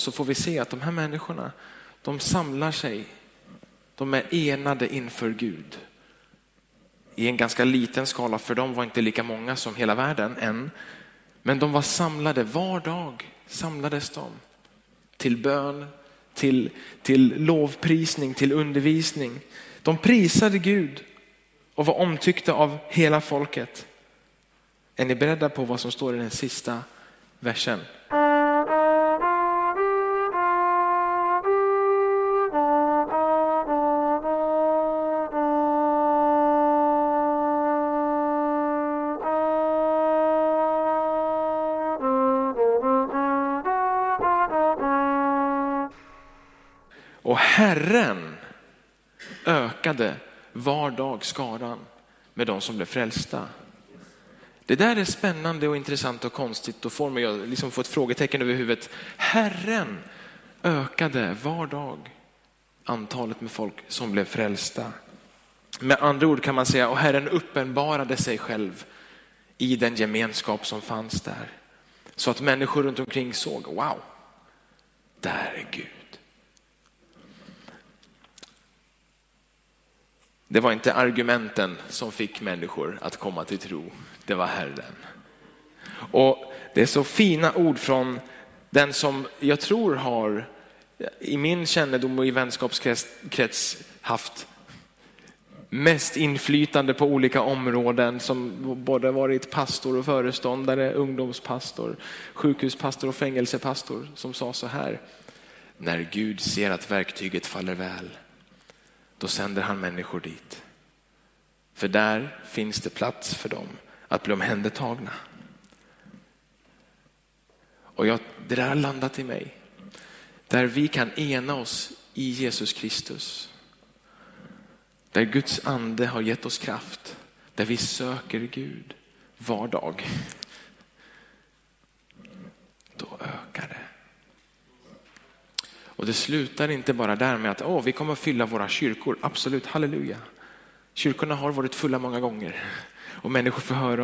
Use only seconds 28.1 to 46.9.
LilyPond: \new Staff \with { instrumentName = "trombone" } { \time 4/4 \tempo 4 = 108 d'4 dis'4 f'4 g'4 | f'2 g'2 | d'4 dis'4 d'4 dis'4~ | dis'4 d'2.~ |
d'1 | dis'1~ | dis'4 c'4 ais8 c'8 cis'4 | fis'4 f'8 dis'8 cis'2 | }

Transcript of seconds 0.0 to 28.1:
så får vi se att de här människorna, de samlar sig de är enade inför Gud. I en ganska liten skala, för de var inte lika många som hela världen än. Men de var samlade, var dag samlades de. Till bön, till, till lovprisning, till undervisning. De prisade Gud och var omtyckta av hela folket. Är ni beredda på vad som står i den sista versen?